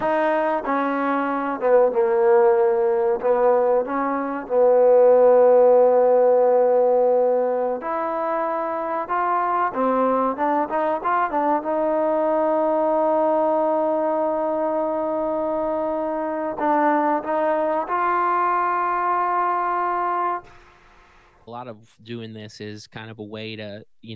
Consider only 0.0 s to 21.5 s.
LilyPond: \new Staff \with { instrumentName = "trombone" } { \time 4/4 \tempo 4 = 94 dis'4 cis'4. b8 ais4~ | ais4 b4 cis'4 b4~ | b1~ | b16 e'2 f'4 c'8.~ |
c'16 d'8 dis'8 f'8 d'8 dis'4.~ dis'16~ | dis'1~ | dis'2 d'4 dis'4 | f'1 | }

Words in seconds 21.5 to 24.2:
lot of doing this is kind of a way to you